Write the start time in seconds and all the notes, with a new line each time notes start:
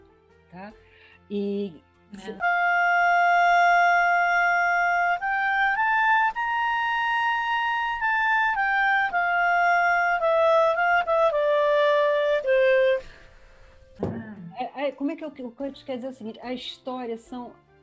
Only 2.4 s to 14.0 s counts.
2.40 F5
5.20 G5
5.75 A5
6.34 A#5
8.00 A5
8.55 G5
9.11 F5
10.20 E5
10.75 F5
11.05 E5
11.31 D5
12.43 C5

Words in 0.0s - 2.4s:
tá? E.